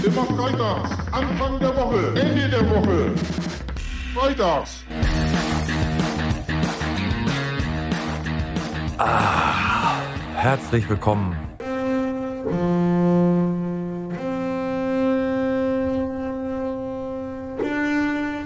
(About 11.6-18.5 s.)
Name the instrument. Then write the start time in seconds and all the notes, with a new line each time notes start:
double bass
11.60 C4
12.50 F3
14.16 C4
17.62 D4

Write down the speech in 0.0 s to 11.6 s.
Immer freitags. Anfang der Woche. Ende der Woche. Freitags. Herzlich willkommen